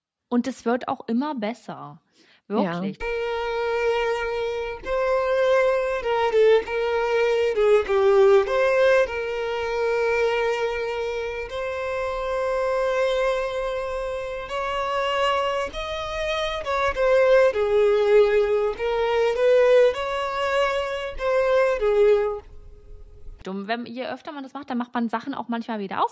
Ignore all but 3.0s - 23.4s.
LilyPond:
\new Staff \with { instrumentName = "violin" } { \time 4/4 \tempo 4 = 99 ais'2. c''4~ | c''4 ais'8 a'8 ais'4. gis'8 | g'4 c''4 ais'2~ | ais'2 c''2~ |
c''2. cis''4~ | cis''4 dis''4. cis''8 c''4 | gis'2 ais'4 b'4 | cis''2 c''4 gis'4 | }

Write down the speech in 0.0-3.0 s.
Und es wird auch immer besser. Wirklich.